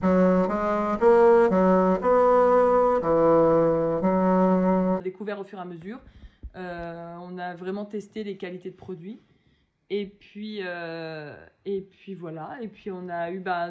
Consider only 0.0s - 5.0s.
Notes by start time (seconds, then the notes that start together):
0.02 F#3
0.47 G#3
1.00 A#3
1.50 F#3
2.00 B3
3.01 E3
4.01 F#3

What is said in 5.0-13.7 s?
découverts au fur et à mesure. On a vraiment testé les qualités de produits. Et puis, et puis voilà. Et puis on a eu, bah,